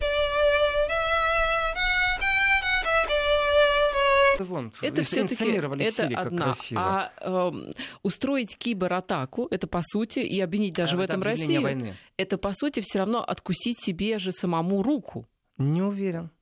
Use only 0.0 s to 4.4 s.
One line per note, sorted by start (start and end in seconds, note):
0.01 0.88 D5
0.88 1.74 E5
1.74 2.18 F#5
2.20 2.62 G5
2.62 2.83 F#5
2.84 3.06 E5
3.08 3.92 D5
3.92 4.36 C#5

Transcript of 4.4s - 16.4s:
Они вон, это все-таки это Сирии, одна. Красиво. А э, устроить кибератаку, это по сути и обвинить даже а в этом Россию, войны. это по сути все равно откусить себе же самому руку. Не уверен.